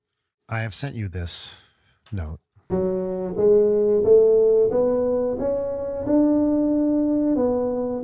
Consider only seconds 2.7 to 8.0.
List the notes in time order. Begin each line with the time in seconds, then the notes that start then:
2.70 F#3
3.37 G#3
4.03 A3
4.71 B3
5.38 C#4
6.06 D4
7.35 B3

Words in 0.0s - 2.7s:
I have sent you this note.